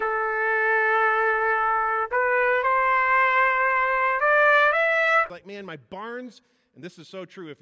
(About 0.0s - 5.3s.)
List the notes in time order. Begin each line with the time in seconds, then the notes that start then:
0.00 A4
2.11 B4
2.63 C5
4.20 D5
4.72 E5